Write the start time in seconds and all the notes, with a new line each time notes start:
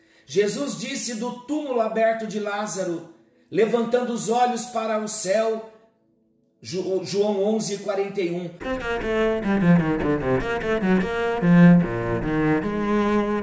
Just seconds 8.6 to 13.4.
8.64 C4
8.80 A#3
9.02 A3
9.44 G3
9.61 F3
9.80 D#3
10.02 D3
10.21 C3
10.40 A#3
10.62 A3
10.81 F#3
11.01 A#3
11.41 F3
11.82 A#2
12.22 D#3
12.62 G#3